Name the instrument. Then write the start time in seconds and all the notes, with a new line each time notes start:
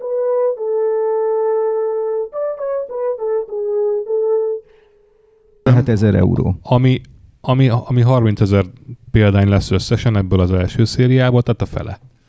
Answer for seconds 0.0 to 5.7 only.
horn
0.00 B4
0.56 A4
2.32 D5
2.58 C#5
2.89 B4
3.18 A4
3.48 G#4
4.06 A4